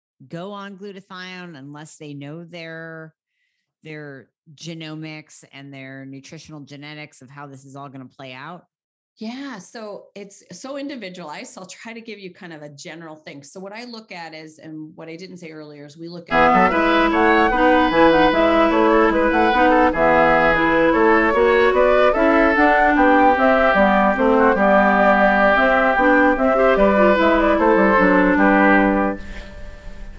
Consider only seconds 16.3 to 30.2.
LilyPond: <<
  \new Staff \with { instrumentName = "flute" } { \time 4/4 \tempo 4 = 149 e''2 fis''2 | gis''8 fis''8 e''4 cis''4 b'8 fis''8~ | fis''4 e''4. b'4 cis''8~ | cis''4. d''4 e''4 fis''8~ |
fis''8 g''4 e''4 d''4 c''8~ | c''8 d''2~ d''8 e''4 | g''4 e''4 d''4 e''8 d''8 | c''2 b'2 | }
  \new Staff \with { instrumentName = "oboe" } { \time 4/4 gis'8 a'8 b'4 cis''4 b'4~ | b'2~ b'8 a'8 b'4~ | b'8 a'8 gis'2~ gis'8 a'8~ | a'8 cis''4 b'4 a'4.~ |
a'8 g'2.~ g'8 | fis'8 g'2.~ g'8~ | g'4. c''8 b'2 | a'2 g'2 | }
  \new Staff \with { instrumentName = "clarinet" } { \time 4/4 b4 e'2 dis'4 | e'8 dis'8 e'2. | dis'4 b4. e'4.~ | e'8 fis'2 e'4 d'8~ |
d'4. c'4 b4 c'8~ | c'8 b2~ b8 c'4 | d'4 c'8 g'4 f'8 e'4~ | e'4 d'2. | }
  \new Staff \with { instrumentName = "bassoon" } { \time 4/4 e8 fis8 gis4 a4 b4 | e4 gis4 a4 gis8 a8 | b4 e2~ e8 a8~ | a8 ais4 b4 cis'4 d'8~ |
d'8 b4 c'4 g4 a8~ | a8 g2~ g8 c'4 | b4 c'4 g4 gis4 | a8 g8 fis4 g2 | }
>>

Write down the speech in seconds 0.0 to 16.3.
go on glutathione unless they know their their genomics and their nutritional genetics of how this is all going to play out? Yeah, so it's so individualized. So I'll try to give you kind of a general thing. So what I look at is, and what I didn't say earlier is we look